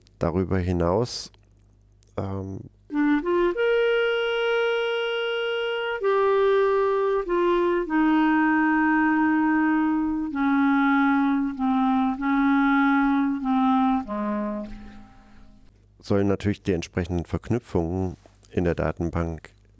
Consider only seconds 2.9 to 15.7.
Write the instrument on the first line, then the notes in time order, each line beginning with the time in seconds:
clarinet
2.90 D4
3.22 F4
3.54 A#4
6.00 G4
7.26 F4
7.86 D#4
10.31 C#4
11.55 C4
12.17 C#4
13.41 C4
14.04 G#3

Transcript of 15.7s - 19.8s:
sollen natürlich die entsprechenden Verknüpfungen in der Datenbank